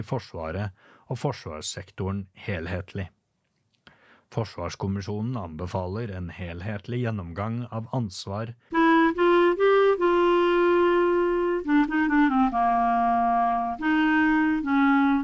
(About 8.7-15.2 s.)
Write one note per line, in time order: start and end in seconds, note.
8.72 9.14 E4
9.14 9.56 F4
9.56 9.97 G4
9.97 11.64 F4
11.64 11.85 D4
11.88 12.08 D#4
12.08 12.29 D4
12.29 12.50 C4
12.51 13.78 A#3
13.79 14.62 D#4
14.62 15.24 C#4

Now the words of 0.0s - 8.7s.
Forsvaret og forsvarssektoren helhetlig. Forsvarskommisjonen anbefaler en helhetlig gjennomgang av ansvar,